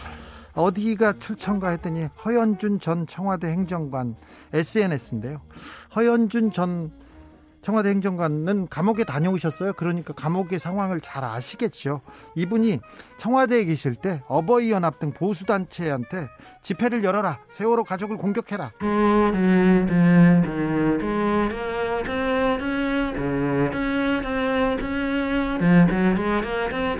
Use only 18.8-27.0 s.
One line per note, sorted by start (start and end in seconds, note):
18.81 19.33 G#3
19.33 19.87 F#3
19.89 20.43 F3
20.45 21.00 D#3
21.01 21.50 G#3
21.50 22.05 A#3
22.06 22.59 C4
22.59 23.14 C#4
23.17 23.72 C#3
23.72 24.23 C#4
24.23 24.77 C4
24.80 25.60 C#4
25.60 25.87 F3
25.91 26.16 F#3
26.16 26.43 G#3
26.43 26.70 A#3
26.71 26.98 C4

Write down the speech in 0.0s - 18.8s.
어디가 출청가 했더니 허연준 전 청와대 행정관 SNS인데요. 허연준 전 청와대 행정관은 감옥에 다녀오셨어요. 그러니까 감옥의 상황을 잘 아시겠죠. 이분이 청와대에 계실 때 어버이연합 등 보수단체한테 집회를 열어라. 세월호 가족을 공격해라.